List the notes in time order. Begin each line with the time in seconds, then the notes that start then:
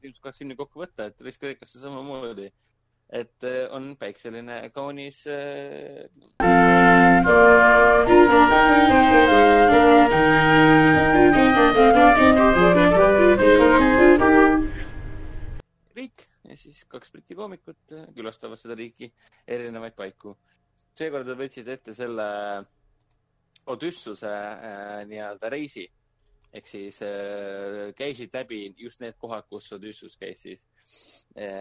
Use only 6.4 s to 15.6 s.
6.40 F3 C4 A4 F5
7.22 A#3 F4 D5
8.05 D4 F4 A#4 A#5
8.28 A#3 D4
8.49 D#4 G5
8.68 D4
8.89 C4 C5
9.11 A#3
9.26 G#3 F5
9.67 A#3 D4 A#4
10.10 D#3 D#4 G5
10.96 D#4
11.13 D4 F4
11.31 C4 D#4 D#5
11.54 A#3 D4
11.73 A3 C4 F5
11.93 B3 D4 D5
12.15 C4 D#4 D#5
12.34 G4 C5
12.55 F3 G#4 D5
12.74 D4 B4
12.90 G3 G4 A4
12.98 B4
13.18 F4
13.36 G#3 D#4 C5
13.58 A#3 A#4
13.78 C4 G#4
13.97 D4 F4
14.17 D#4 G4 A#4